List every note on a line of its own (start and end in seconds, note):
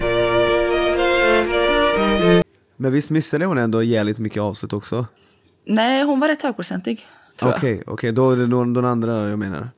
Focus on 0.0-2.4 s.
0.00 0.47 A#2
0.00 1.94 F4
0.00 0.95 A#4
0.00 0.70 D5
0.48 1.21 A#3
0.70 0.95 D#5
0.95 1.44 C5
0.95 1.46 F5
1.21 1.45 A3
1.45 1.68 A#3
1.45 2.19 A#4
1.51 1.96 D5
1.68 1.92 D4
1.95 2.20 G3
1.95 2.18 D#4
1.95 2.42 D#5
2.18 2.42 F3
2.18 2.42 F4
2.18 2.42 A4